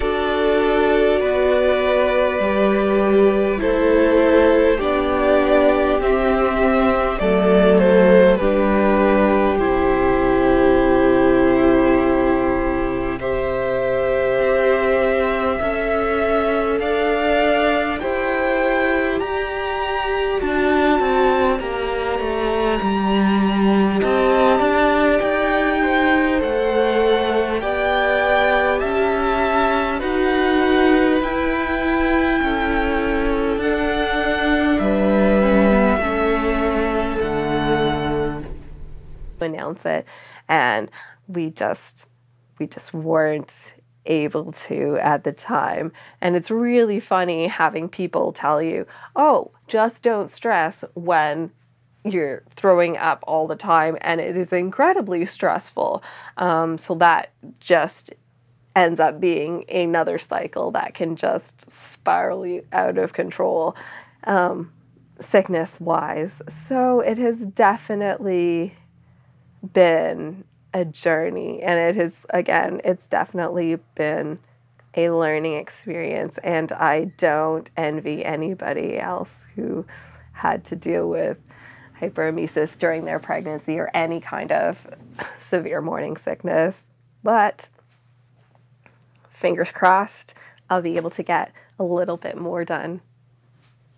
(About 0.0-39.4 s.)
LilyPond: <<
  \new Staff \with { instrumentName = "violin" } { \time 4/4 \tempo 4 = 50 d''2. c''4 | d''4 e''4 d''8 c''8 b'4 | c''2. e''4~ | e''2 f''4 g''4 |
ais''4 a''4 ais''2 | a''4 g''4 fis''4 g''4 | a''4 fis''4 g''2 | fis''4 e''2 fis''4 | }
  \new Staff \with { instrumentName = "violin" } { \time 4/4 a'4 b'2 a'4 | g'2 a'4 g'4~ | g'2. c''4~ | c''4 e''4 d''4 c''4 |
d''1 | dis''8 d''4 c''4. d''4 | e''4 b'2 a'4~ | a'4 b'4 a'2 | }
  \new Staff \with { instrumentName = "viola" } { \time 4/4 fis'2 g'4 e'4 | d'4 c'4 a4 d'4 | e'2. g'4~ | g'4 a'2 g'4~ |
g'4 fis'4 g'2~ | g'2 a'4 g'4~ | g'4 fis'4 e'2 | d'4. cis'16 b16 cis'4 a4 | }
  \new Staff \with { instrumentName = "cello" } { \time 4/4 d'4 b4 g4 a4 | b4 c'4 fis4 g4 | c1 | c'4 cis'4 d'4 e'4 |
g'4 d'8 c'8 ais8 a8 g4 | c'8 d'8 dis'4 a4 b4 | cis'4 dis'4 e'4 cis'4 | d'4 g4 a4 d4 | }
>>